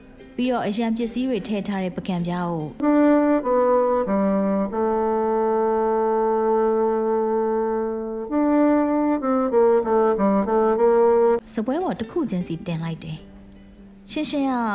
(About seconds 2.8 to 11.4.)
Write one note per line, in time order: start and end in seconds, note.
2.80 3.42 D4
3.42 4.05 B3
4.06 4.68 G3
4.71 8.28 A3
8.28 9.20 D4
9.20 9.50 C4
9.50 9.81 A#3
9.83 10.15 A3
10.17 10.45 G3
10.45 10.76 A3
10.76 11.39 A#3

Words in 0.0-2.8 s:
ပြီးတော့အရန်ပစ္စည်းတွေထည့်ထားတဲ့ပကံပြားကို